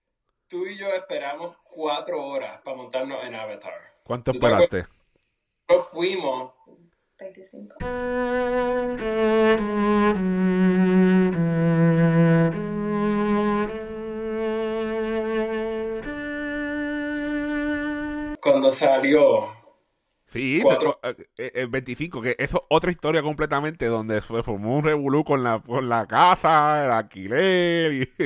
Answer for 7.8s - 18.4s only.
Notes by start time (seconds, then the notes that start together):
7.80 B3
8.99 A3
9.58 G#3
10.15 F#3
11.34 E3
12.53 G#3
13.68 A3
16.04 D4